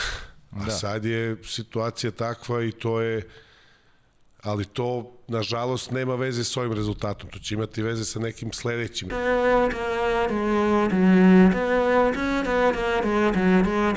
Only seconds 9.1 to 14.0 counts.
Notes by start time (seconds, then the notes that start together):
9.10 B3
9.71 A#3
10.29 G#3
10.91 F#3
11.52 B3
12.15 C#4
12.45 B3
12.74 A#3
13.03 G#3
13.35 F#3
13.64 G#3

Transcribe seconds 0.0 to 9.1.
A da. sad je situacija takva i to je ali to nažalost nema veze s ovim rezultatom, to će imati veze sa nekim sledećim